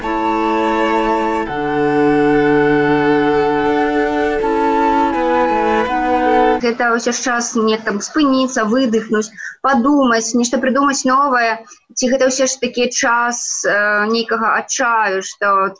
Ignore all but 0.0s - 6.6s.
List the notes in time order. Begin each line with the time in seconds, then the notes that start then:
0.00 A3 E4 C#5 A5
1.45 D3 D4 A4 F#5
3.65 D4
4.41 C#4 E4 A5
5.10 B3 B4 G#5
5.49 A3
5.86 B3 D#4 F#5
6.24 A4